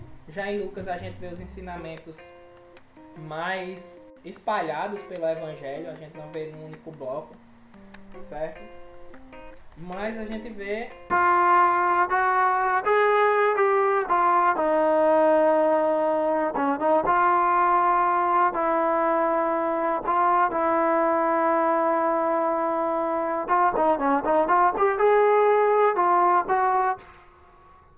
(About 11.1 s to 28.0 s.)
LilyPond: \new Staff \with { instrumentName = "trombone" } { \time 4/4 \tempo 4 = 121 f'2 fis'4. gis'8~ | gis'4 g'4 f'4 dis'4~ | dis'2. cis'8 dis'8 | f'2. e'4~ |
e'2 f'4 e'4~ | e'1~ | e'4 f'8 dis'8 cis'8 dis'8 f'8 g'8 | gis'2 f'4 fis'4 | }